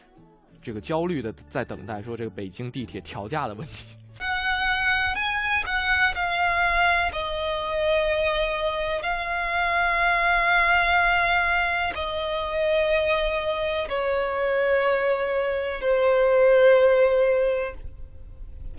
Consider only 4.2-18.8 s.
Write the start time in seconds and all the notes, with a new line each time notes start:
4.20 F#5
5.15 G#5
5.66 F#5
6.14 F5
7.12 D#5
9.02 F5
11.95 D#5
13.89 C#5
15.80 C5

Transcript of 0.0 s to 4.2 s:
这个焦虑的在等待说这个北京地铁调价的问题。